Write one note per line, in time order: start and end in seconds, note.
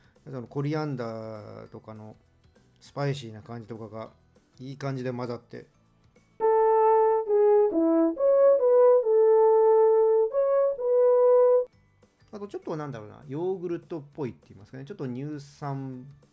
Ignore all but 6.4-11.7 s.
6.40 7.26 A4
7.26 7.70 G#4
7.71 8.15 E4
8.16 8.59 C#5
8.59 9.03 B4
9.03 10.30 A4
10.30 10.74 C#5
10.78 11.65 B4